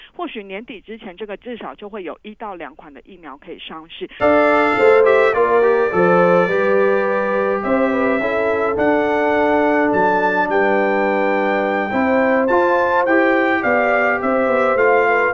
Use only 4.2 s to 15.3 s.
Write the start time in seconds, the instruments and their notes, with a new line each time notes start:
4.20 tuba D4, trombone A4, horn D5, trumpet F5
4.77 tuba A3, horn C5
5.04 trombone G4, trumpet E5
5.33 tuba A#3, trombone F4, horn A#4, trumpet D5
5.62 trombone G4
5.91 tuba F3, trombone A4, horn C5
6.47 tuba G3, trombone G4, horn B4
7.62 tuba C4, horn C5, trumpet E5
7.92 horn B4
8.19 tuba C#4, trombone E4, horn A4
8.75 trombone D4, tuba D4, trumpet F#5
9.92 tuba F#3, trumpet A5
10.48 tuba G3, horn B4, trumpet G5
11.90 tuba C4, trombone E4, horn C5
12.47 tuba F4, trombone F4, trumpet A5
13.05 tuba E4, trombone G4, trumpet G5
13.61 tuba B3, horn D5, trumpet F5
14.21 tuba C4, horn C5, trumpet E5
14.47 tuba B3
14.75 tuba A3, trombone F4, trumpet F5
15.08 horn B4